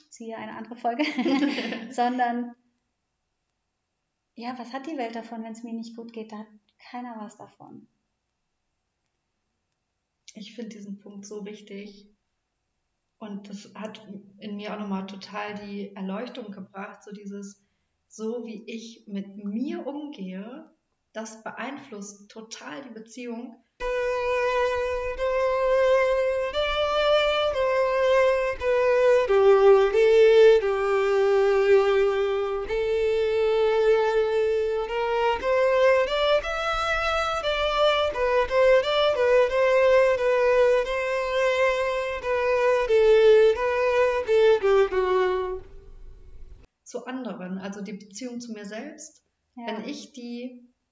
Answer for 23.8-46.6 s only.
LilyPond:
\new Staff \with { instrumentName = "violin" } { \time 4/4 \tempo 4 = 88 b'2 c''2 | d''4. c''4. b'4 | g'4 a'4 g'2~ | g'4 a'2.~ |
a'16 ais'8. c''4 d''8 e''4. | d''4 b'8 c''8 d''8 b'8 c''4 | b'4 c''2 b'4 | a'4 b'4 a'8 g'8 fis'4 | }